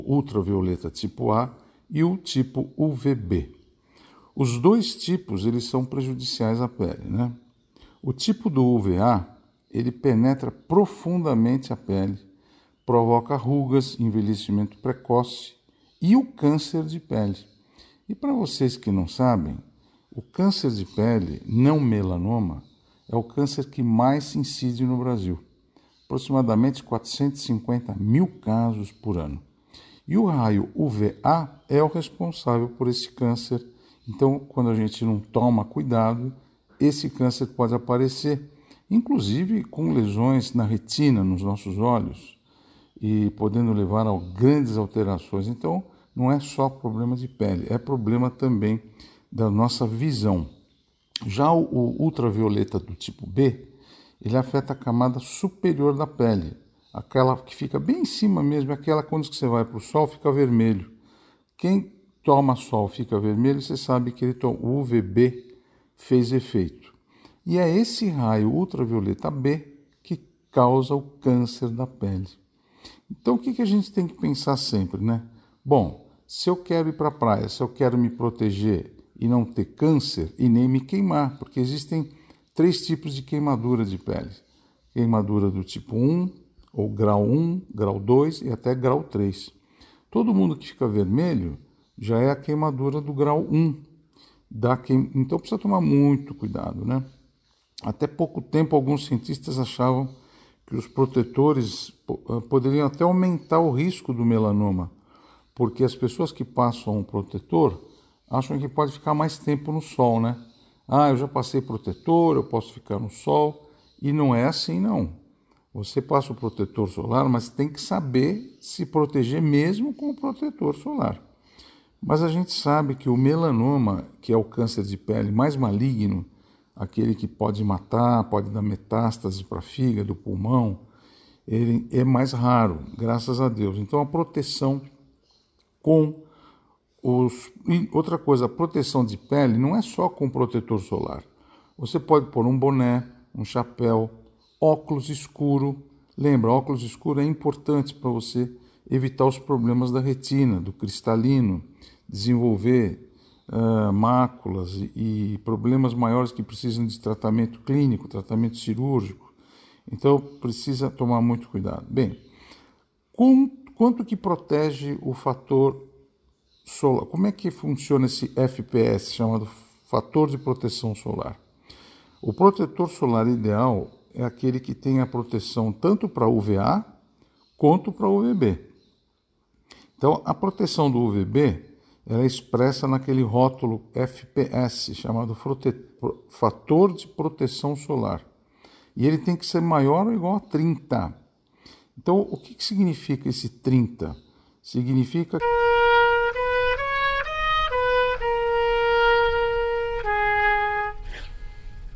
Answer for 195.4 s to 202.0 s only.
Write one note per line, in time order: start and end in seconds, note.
195.40 196.32 A#4
196.34 196.77 B4
196.77 197.23 C#5
197.25 197.70 D#5
197.70 198.17 B4
198.20 200.04 A#4
200.04 200.96 G#4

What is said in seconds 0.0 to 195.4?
ultravioleta tipo A, e o tipo UVB. Os dois tipos eles são prejudiciais à pele, né? O tipo do UVA ele penetra profundamente a pele, provoca rugas, envelhecimento precoce e o câncer de pele. E para vocês que não sabem, o câncer de pele, não melanoma, é o câncer que mais incide no Brasil, aproximadamente 450 mil casos por ano. E o raio UVA é o responsável por esse câncer. Então, quando a gente não toma cuidado, esse câncer pode aparecer, inclusive com lesões na retina, nos nossos olhos, e podendo levar a grandes alterações. Então, não é só problema de pele, é problema também da nossa visão. Já o, ultravioleta do tipo B, ele afeta a camada superior da pele, aquela que fica bem em cima mesmo, aquela quando você vai para o sol fica vermelho. Quem toma sol fica vermelho, você sabe que ele o UVB fez efeito. E é esse raio ultravioleta B que causa o câncer da pele. Então o que a gente tem que pensar sempre, né? Bom, se eu quero ir para a praia, se eu quero me proteger e não ter câncer e nem me queimar, porque existem três tipos de queimadura de pele: queimadura do tipo 1, ou grau 1, grau 2 e até grau 3. Todo mundo que fica vermelho já é a queimadura do grau 1. Da queim... Então precisa tomar muito cuidado, né? Até pouco tempo, alguns cientistas achavam que os protetores eh, poderiam até aumentar o risco do melanoma, porque as pessoas que passam um protetor acham que pode ficar mais tempo no sol, né? Ah, eu já passei protetor, eu posso ficar no sol. E não é assim, não. Você passa o protetor solar, mas tem que saber se proteger mesmo com o protetor solar. Mas a gente sabe que o melanoma, que é o câncer de pele mais maligno, aquele que pode matar, pode dar metástase para fígado, pulmão, ele é mais raro, graças a Deus. Então a proteção com os, outra coisa, a proteção de pele não é só com protetor solar. Você pode pôr um boné, um chapéu, óculos escuro. Lembra, óculos escuro é importante para você evitar os problemas da retina, do cristalino, desenvolver uh, máculas e, e problemas maiores que precisam de tratamento clínico, tratamento cirúrgico. Então precisa tomar muito cuidado. Bem, com, quanto que protege o fator solar. Como é que funciona esse FPS, chamado fator de proteção solar? O protetor solar ideal é aquele que tem a proteção tanto para UVA quanto para UVB. Então, a proteção do UVB ela é expressa naquele rótulo FPS, chamado fator de proteção solar. E ele tem que ser maior ou igual a 30. Então, o que, que significa esse 30? Significa